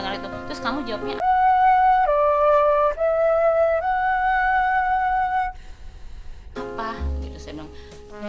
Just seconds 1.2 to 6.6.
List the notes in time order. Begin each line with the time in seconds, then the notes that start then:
1.20 F#5
2.06 D5
2.96 E5
3.80 F#5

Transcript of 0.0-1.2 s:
dengan itu. Terus kamu jawabnya